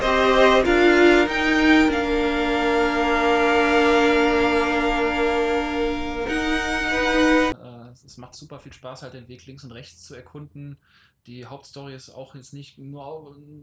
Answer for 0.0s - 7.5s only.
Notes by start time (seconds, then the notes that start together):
0.00 C4 G4 C5 D#5
0.63 D4 F4 A#4 F5
1.26 D#4 G5
1.88 A#3 D4 F5
6.27 D#4 F#5
6.91 B4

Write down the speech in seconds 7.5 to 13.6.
Äh, es es macht super viel Spaß, halt den Weg links und rechts zu erkunden. Die Hauptstory ist auch jetzt nicht nur,